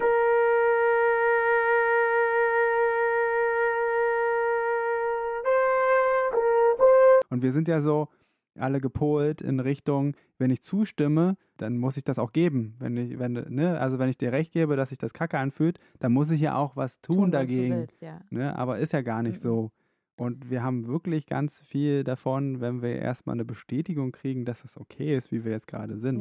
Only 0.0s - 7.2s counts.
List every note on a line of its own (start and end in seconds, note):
0.00 5.44 A#4
5.44 6.32 C5
6.33 6.77 A#4
6.79 7.22 C5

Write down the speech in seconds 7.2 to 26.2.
Und wir sind ja so alle gepolt in Richtung, wenn ich zustimme, dann muss ich das auch geben. Wenn ich, wenn, ne, also wenn ich dir recht gebe, dass sich das kacke anfühlt, dann muss ich ja auch was tun, tun dagegen. Willst, ja. ne? Aber ist ja gar nicht mhm. so. Und wir haben wirklich ganz viel davon, wenn wir erstmal eine Bestätigung kriegen, dass es okay ist, wie wir jetzt gerade sind.